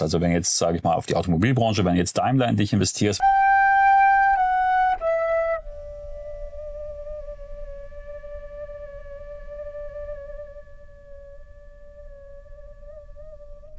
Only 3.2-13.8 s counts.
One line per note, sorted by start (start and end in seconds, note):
3.20 4.36 G5
4.36 4.94 F#5
5.00 5.56 E5
5.56 13.78 D5